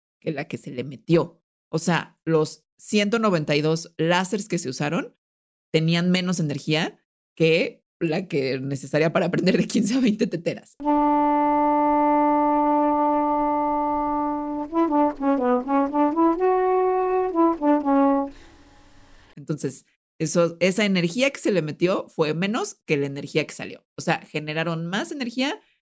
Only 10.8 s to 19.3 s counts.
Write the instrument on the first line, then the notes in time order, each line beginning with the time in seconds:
saxophone
10.80 D4
14.69 E4
14.88 D4
15.17 C#4
15.38 B3
15.64 C#4
15.90 D4
16.13 E4
16.36 F#4
17.31 E4
17.58 D4
17.81 C#4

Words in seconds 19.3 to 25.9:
Entonces, eso, esa energía que se le metió fue menos que la energía que salió. O sea, generaron más energía